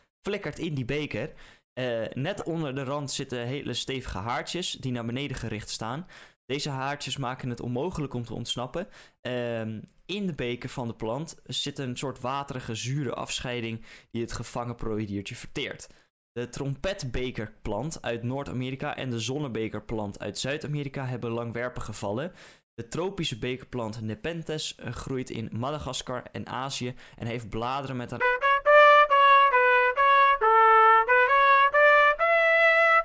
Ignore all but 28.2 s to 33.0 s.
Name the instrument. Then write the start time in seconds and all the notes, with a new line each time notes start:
trumpet
28.20 B4
28.41 C#5
28.65 D5
29.09 C#5
29.51 B4
29.96 C#5
30.41 A4
31.07 B4
31.27 C#5
31.72 D5
32.19 E5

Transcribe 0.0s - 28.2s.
flikkert in die beker. Eh, net onder de rand zitten hele stevige haartjes die naar beneden gericht staan. Deze haartjes maken het onmogelijk om te ontsnappen. Ehm, in de beker van de plant zit een soort waterige, zure afscheiding die het gevangen prooidiertje verteert. De trompetbekerplant uit Noord-Amerika en de zonnebekerplant uit Zuid-Amerika hebben langwerpige vallen. De tropische bekerplant Nepenthes eh, groeit in Madagaskar en Azië en heeft bladeren met aan